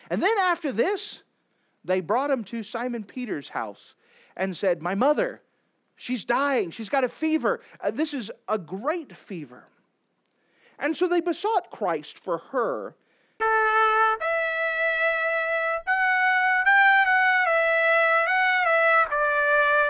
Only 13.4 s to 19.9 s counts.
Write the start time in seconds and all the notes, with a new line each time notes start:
13.40 A4
14.20 E5
15.86 F#5
16.65 G5
17.05 F#5
17.46 E5
18.26 F#5
18.65 E5
19.10 D5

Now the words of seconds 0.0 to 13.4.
And then after this, they brought him to Simon Peter's house and said, My mother, she's dying. She's got a fever. Uh, this is a great fever. And so they besought Christ for her